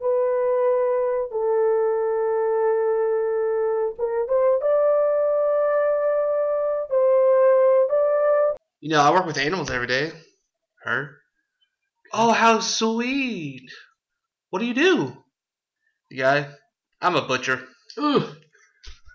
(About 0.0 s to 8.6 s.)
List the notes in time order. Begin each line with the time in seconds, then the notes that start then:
0.00 B4
1.31 A4
3.98 A#4
4.28 C5
4.61 D5
6.90 C5
7.89 D5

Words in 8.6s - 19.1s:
you know, I work with animals every day. Her. Oh, how sweet. What do you do? The guy, I'm a butcher. Ooh!